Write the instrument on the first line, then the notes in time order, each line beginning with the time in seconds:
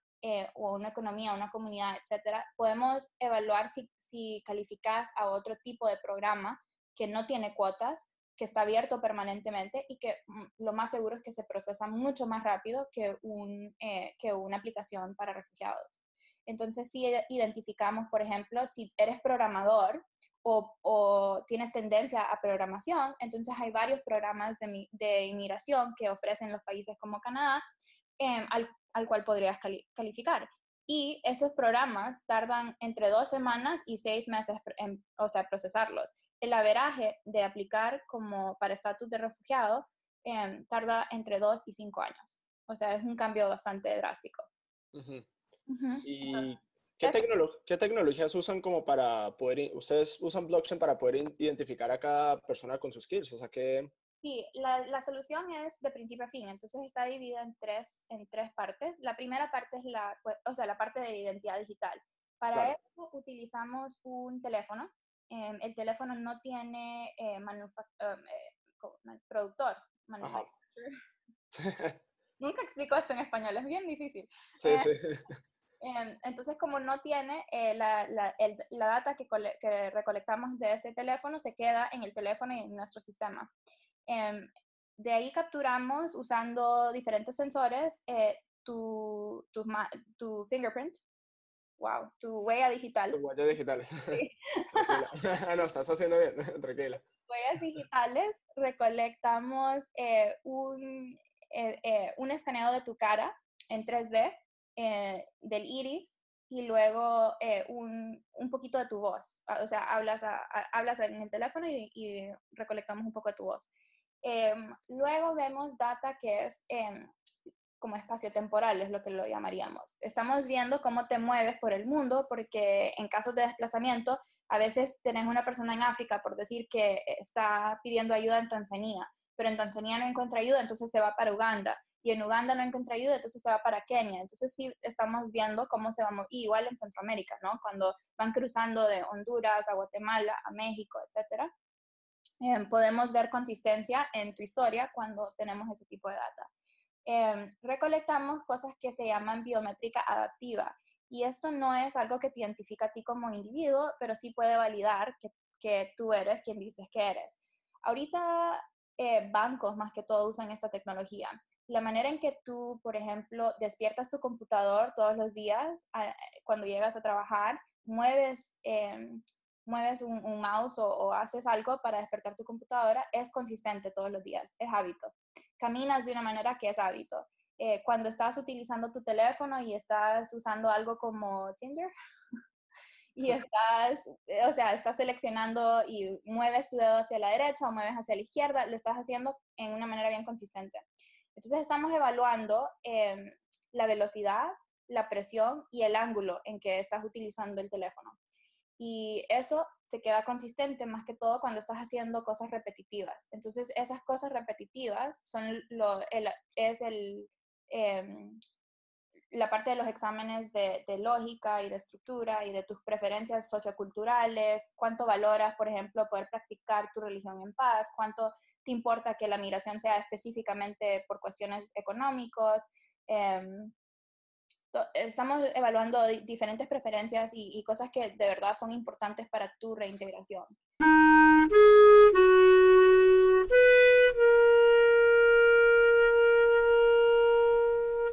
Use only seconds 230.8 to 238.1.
clarinet
230.80 D#4
231.50 G#4
232.12 F#4
233.49 B4
234.13 A#4